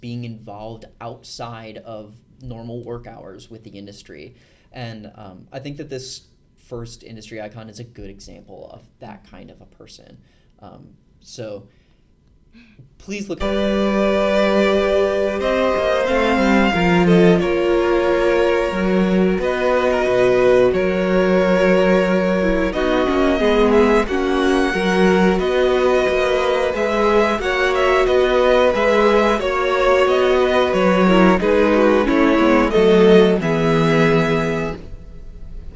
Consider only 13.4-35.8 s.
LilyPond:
<<
  \new Staff \with { instrumentName = "violin" } { \time 4/4 \tempo 4 = 90 d''2. dis''4 | f''4. dis''8 cis''2~ | cis''4 dis''2 cis''4~ | cis''2 dis''4. e''8 |
fis''2 dis''2 | e''4 fis''8 e''8 dis''4 e''4 | cis''4 dis''4 cis''4 b'4 | cis''4 dis''4 e''2 | }
  \new Staff \with { instrumentName = "violin" } { \time 4/4 b'2. c''4~ | c''4 ais'8 a'8 ais'2~ | ais'4 b'8. ais'16 b'4 ais'4~ | ais'2 fis'4 gis'4 |
fis'4 ais'4 b'2~ | b'4 cis''4 b'2 | cis''4. b'4 ais'8 gis'8 fis'8 | e'4 a'4 gis'2 | }
  \new Staff \with { instrumentName = "viola" } { \time 4/4 g'1 | c'4 f'2. | fis'1~ | fis'4. e'8 dis'8 cis'8 b4 |
cis'4 fis'2. | gis'4 fis'2 gis'4 | fis'2~ fis'8 e'8 dis'4 | cis'8 b8 a4 b2 | }
  \new Staff \with { instrumentName = "cello" } { \time 4/4 g2. c'8 ais8 | a8 g8 f4 ais2 | fis4 b4 b,4 fis4~ | fis2 b8 ais8 gis4 |
ais4 fis4 b4 ais4 | gis4 ais4 b4 gis4 | ais4 b4 fis4 gis4 | a8 gis8 fis4 e2 | }
>>